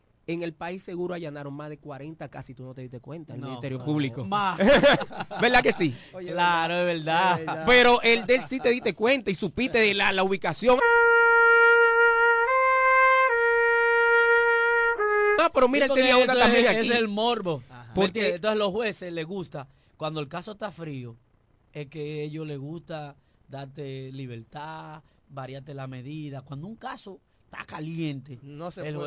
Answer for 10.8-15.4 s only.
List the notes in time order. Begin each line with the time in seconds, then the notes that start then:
10.80 A#4
12.46 C5
13.29 A#4
14.98 G#4